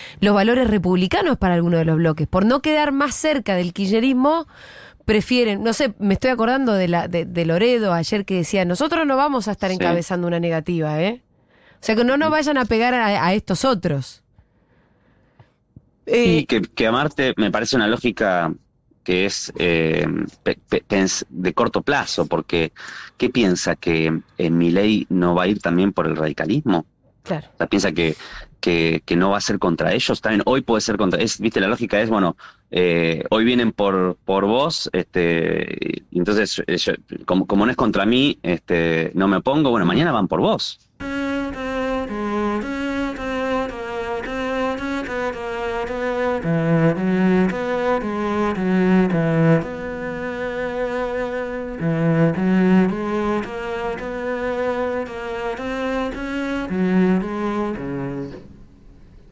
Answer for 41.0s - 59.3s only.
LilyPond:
\new Staff \with { instrumentName = "cello" } { \time 4/4 \tempo 4 = 111 cis'4 c'4 gis4 cis'4 | c'4 ais4 c'4 cis'8 b8 | ais4 b4 e4 fis4 | b4 gis4 fis4 e4 |
b1 | e4 fis4 gis4 ais4 | b2 ais4 c'4 | cis'4 fis4 gis4 cis4 | }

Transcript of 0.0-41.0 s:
los valores republicanos para algunos de los bloques. Por no quedar más cerca del kirchnerismo, prefieren, no sé, me estoy acordando de, la, de, Loredo ayer que decía, nosotros no vamos a estar encabezando una negativa, ¿eh? O sea, que no nos vayan a pegar a, estos otros. Y que, que amarte me parece una lógica que es eh, de corto plazo, porque ¿qué piensa? ¿Que en mi ley no va a ir también por el radicalismo? Claro. O sea, piensa que, que, que, no va a ser contra ellos, también hoy puede ser contra, es, viste, la lógica es, bueno, eh, hoy vienen por, por vos, este, y entonces, eh, como, como, no es contra mí, este, no me opongo, bueno, mañana van por vos,